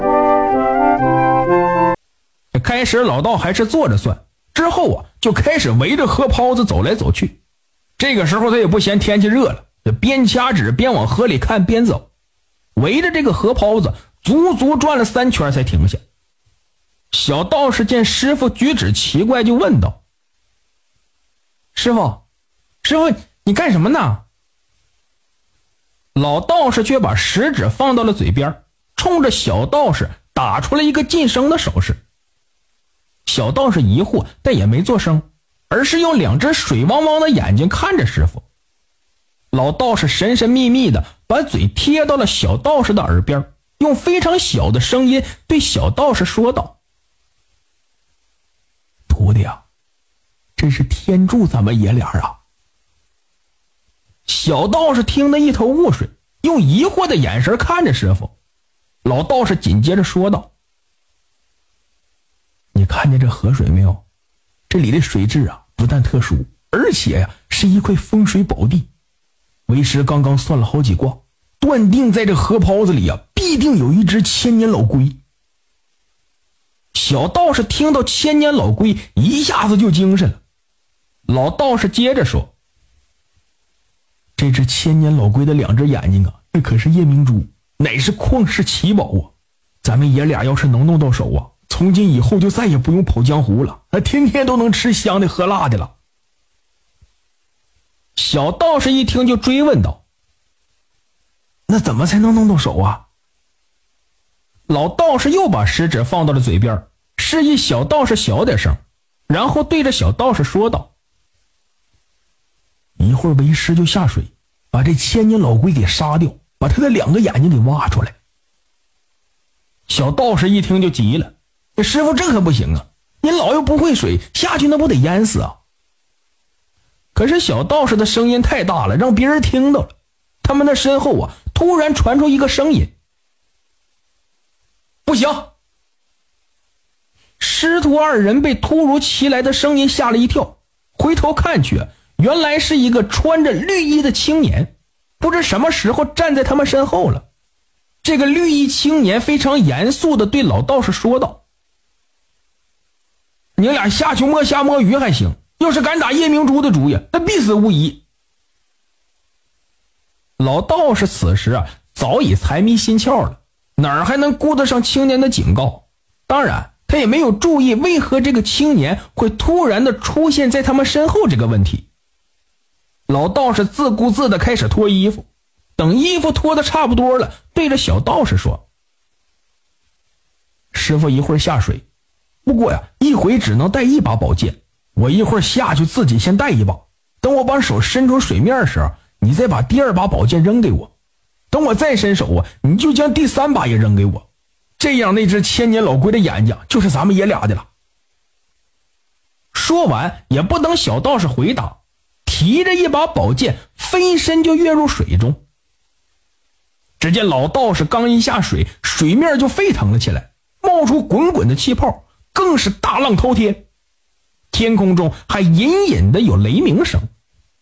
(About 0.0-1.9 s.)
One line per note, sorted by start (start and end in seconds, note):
0.00 0.50 B3
0.00 0.51 D4
0.00 0.97 G4
0.00 0.49 D5
0.51 0.75 C4
0.51 0.97 C4
0.51 0.73 E5
0.73 1.00 D4
0.73 0.97 F5
0.97 1.45 C3
0.97 1.44 E4
0.97 1.95 C5
0.97 1.46 G5
1.44 1.94 F3
1.44 1.69 F4
1.44 1.95 A5
1.71 1.95 E4